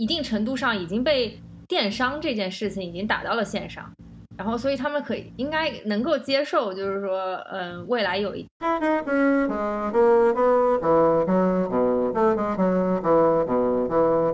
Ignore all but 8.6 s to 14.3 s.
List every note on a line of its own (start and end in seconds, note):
8.61 8.80 E4
8.80 9.02 D#4
9.06 9.48 C#4
9.48 9.92 G#3
9.92 10.34 A#3
10.34 10.78 B3
10.81 11.25 E3
11.26 11.68 F#3
11.68 12.12 B2
12.14 12.35 A3
12.35 12.57 G#3
12.57 13.01 F#3
13.02 13.45 E3
13.45 13.89 B2
13.89 14.33 E3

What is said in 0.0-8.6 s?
一定程度上已经被电商这件事情已经打到了线上，然后所以他们可以应该能够接受，就是说，嗯，未来有一